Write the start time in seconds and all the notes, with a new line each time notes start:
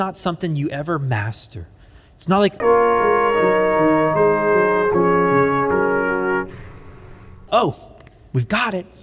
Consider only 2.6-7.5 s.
2.60 A#3 F4 A#4 C#5
3.00 G#3
3.33 D#4
3.40 F#3
3.76 D#3
4.14 G#3 G#4 C5
4.52 F#3
4.93 F3 C#4 C#5
5.30 C#3
5.70 F#3 A#4
6.07 F#4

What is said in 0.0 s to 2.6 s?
not something you ever master. It's not like,